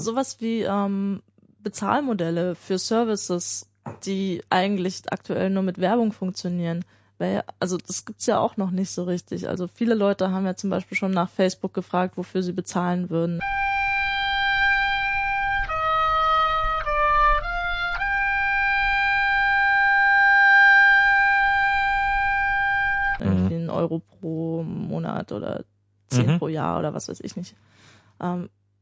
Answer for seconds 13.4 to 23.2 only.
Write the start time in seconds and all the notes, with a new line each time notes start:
13.40 G5
15.68 D#5
16.85 D5
17.41 F5
17.98 G5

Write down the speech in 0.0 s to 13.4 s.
sowas wie ähm, Bezahlmodelle für Services, die eigentlich aktuell nur mit Werbung funktionieren, also das gibt's ja auch noch nicht so richtig. Also viele Leute haben ja zum Beispiel schon nach Facebook gefragt, wofür sie bezahlen würden,